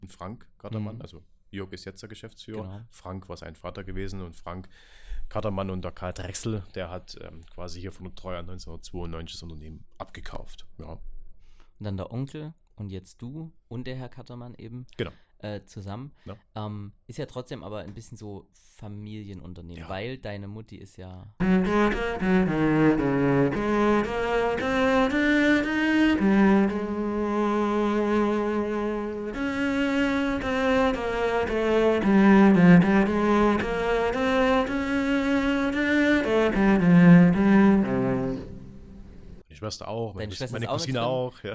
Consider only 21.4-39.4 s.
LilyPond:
\new Staff \with { instrumentName = "cello" } { \time 4/4 \tempo 4 = 113 fis8 gis8 ais8 fis8 dis4 cis4 | gis4 ais4 c'4 d'4 | dis'4 g4 gis2~ | gis2. cis'4~ |
cis'4 c'4 ais4 a4 | g4 f8 g8 gis4 ais4 | c'4 cis'2 d'4 | a8 g8 f4 g4 c4 | }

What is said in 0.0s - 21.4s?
und Frank Kattermann. Mhm. Also Jörg ist jetzt der Geschäftsführer. Genau. Frank war sein Vater gewesen und Frank Kattermann und der Karl Drechsel, der hat ähm, quasi hier von der Treuer 1992 das Unternehmen abgekauft. Ja, Und dann der Onkel und jetzt du und der Herr Kattermann eben genau. äh, zusammen. Ja. Ähm, ist ja trotzdem aber ein bisschen so Familienunternehmen, Ja. weil deine Mutti ist ja.